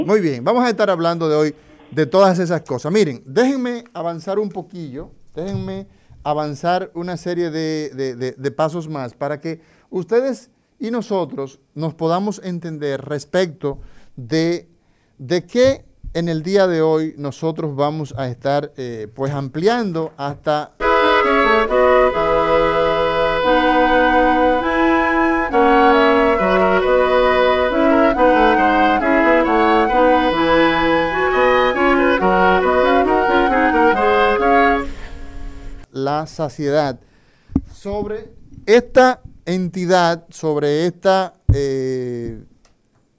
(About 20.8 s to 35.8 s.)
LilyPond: <<
  \new Staff \with { instrumentName = "flute" } { \time 4/4 \tempo 4 = 137 e''2 dis''4 e''4~ | e''2 fis''2~ | fis''8. gis''2 fis''4 e''16~ | e''4.~ e''16 dis''2 e''16~ |
e''8. fis''2 e''4 fis''16~ | fis''4.~ fis''16 gis''2~ gis''16~ | gis''2 fis''4 dis''8 f''8 | fis''2. f''4 | }
  \new Staff \with { instrumentName = "oboe" } { \time 4/4 b'4 cis''4 b'2~ | b'1~ | b'2~ b'8. cis''4~ cis''16~ | cis''8. b'8 ais'8 b'2~ b'16~ |
b'16 ais'8 b'4 c''4 gis'4 cis''16~ | cis''8. b'2.~ b'16 | dis''4 cis''8 b'8 ais'4 b'4 | ais'4 gis'8 ais'8 c''4 cis''4 | }
  \new Staff \with { instrumentName = "clarinet" } { \time 4/4 gis'2 fis'4 gis'4~ | gis'2 dis'2~ | dis'8. e'2 cis'4~ cis'16~ | cis'8. fis'2. e'16~ |
e'8. dis'2 e'4~ e'16~ | e'8. dis'4 e'4.~ e'16 fis'8~ | fis'4 f'4 fis'2~ | fis'8 f'8 dis'4 gis'2 | }
  \new Staff \with { instrumentName = "bassoon" } { \time 4/4 e'8 dis'8 cis'8 a8 b4 e4~ | e2 b2~ | b8. e'2 ais4~ ais16~ | ais8. fis4 b2 cis'16~ |
cis'8. b8 a8 gis4 cis'8 b8 a16~ | a8. b4 e2~ e16 | b4 cis'4 fis4 b8 cis'8 | dis'8 cis'8 c'8 ais8 gis4 cis'4 | }
>>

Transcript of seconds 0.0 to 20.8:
Muy bien, vamos a estar hablando de hoy de todas esas cosas. Miren, déjenme avanzar un poquillo, déjenme avanzar una serie de, de pasos más para que ustedes y nosotros nos podamos entender respecto de, de qué en el día de hoy nosotros vamos a estar eh, pues ampliando hasta